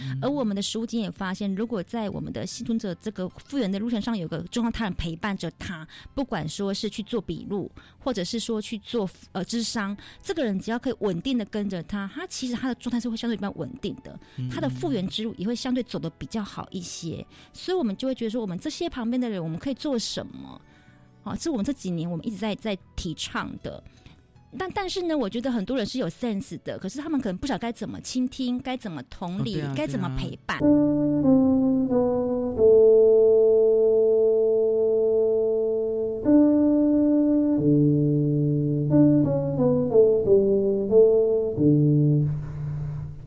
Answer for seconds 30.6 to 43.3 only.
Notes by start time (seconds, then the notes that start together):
30.60 D4
31.22 C4
31.89 B3
32.57 A3
36.25 D4
37.58 D3
38.90 D4
39.24 C#4
39.57 B3
39.90 A3
40.25 G3
40.89 A3
41.56 D3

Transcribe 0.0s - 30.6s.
而我们的实务经验也发现，如果在我们的幸存者这个复原的路程上有个重要他人陪伴着他，不管说是去做笔录，或者是说去做呃智商，这个人只要可以稳稳定的跟着他，他其实他的状态是会相对比较稳定的，他的复原之路也会相对走的比较好一些。所以，我们就会觉得说，我们这些旁边的人，我们可以做什么？好，是我们这几年我们一直在在提倡的。但但是呢，我觉得很多人是有 sense 的，可是他们可能不晓得该怎么倾听，该怎么同理，该怎么陪伴。